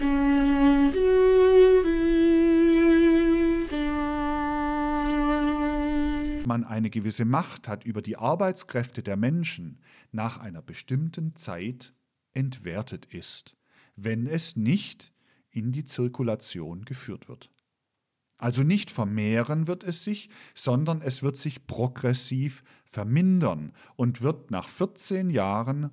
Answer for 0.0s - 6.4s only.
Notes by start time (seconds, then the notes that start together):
0.00 C#4
0.93 F#4
1.83 E4
3.70 D4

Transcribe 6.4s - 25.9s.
man eine gewisse Macht hat über die Arbeitskräfte der Menschen, nach einer bestimmten Zeit entwertet ist, wenn es nicht in die Zirkulation geführt wird. Also nicht vermehren wird es sich, sondern es wird sich progressiv vermindern und wird nach 14 Jahren